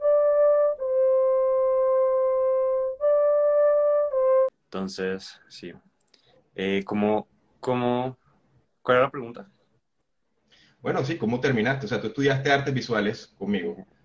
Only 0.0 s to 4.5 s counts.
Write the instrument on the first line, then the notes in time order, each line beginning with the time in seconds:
horn
0.00 D5
0.78 C5
2.99 D5
4.11 C5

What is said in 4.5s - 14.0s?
Entonces, sí. Eh, ¿cómo, cómo, ¿Cuál era la pregunta? Bueno, sí, ¿cómo terminaste? O sea, tú estudiaste artes visuales conmigo